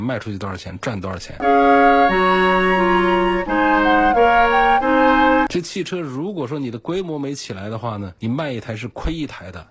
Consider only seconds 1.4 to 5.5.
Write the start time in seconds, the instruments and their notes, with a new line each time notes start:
1.40 bassoon C#4, clarinet G#4, oboe C#5, flute F5
2.08 bassoon F#3, clarinet F#4, flute A#5
2.75 clarinet F4
3.45 bassoon G#3, clarinet D#4, oboe C5, flute G#5
3.83 flute F#5
4.13 bassoon A#3, clarinet A#4, oboe C#5, flute F5
4.51 flute G5
4.79 bassoon C4, clarinet D#4, oboe C5, flute G#5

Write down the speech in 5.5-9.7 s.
这汽车如果说你的规模没起来的话呢，你卖一台是亏一台的。